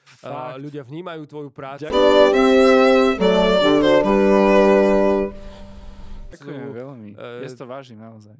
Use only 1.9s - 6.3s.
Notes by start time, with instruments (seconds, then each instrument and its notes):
1.90 bassoon B3, horn D4 G4, violin D5
2.31 bassoon C4, horn C4, violin E5
3.16 bassoon F#3, horn A3 A4, violin D5
3.60 bassoon D3, horn D4 G4
3.81 horn F#4, violin C5
4.03 bassoon G3, horn G4, violin B4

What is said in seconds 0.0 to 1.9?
Uh, ľudia vnímajú tvoju prácu.